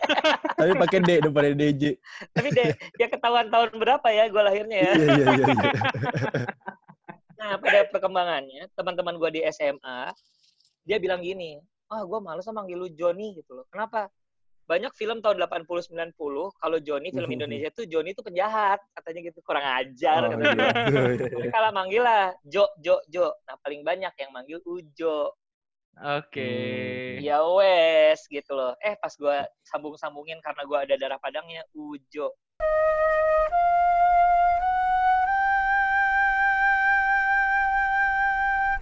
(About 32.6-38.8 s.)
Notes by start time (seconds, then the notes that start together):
32.60 D#5
33.50 F5
34.59 F#5
35.25 G5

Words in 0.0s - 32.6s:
Tapi pakai D depannya DJ. Tapi deh, ya ketahuan tahun berapa ya gue lahirnya ya. Iya, iya, iya. iya. Nah, pada perkembangannya, teman-teman gue di SMA, dia bilang gini, ah gue males sama manggil lu Joni gitu loh. Kenapa? Banyak film tahun 80-90, kalau Joni, film. Indonesia tuh Joni itu penjahat. Katanya gitu, kurang ajar. Oh, katanya. Iya, lah manggil lah, Jo, Jo, Jo. Nah, paling banyak yang manggil Ujo. Oke. Hmm. Ya wes, gitu loh. Eh, pas gue sambung-sambungin karena gue ada darah padangnya, Ujo.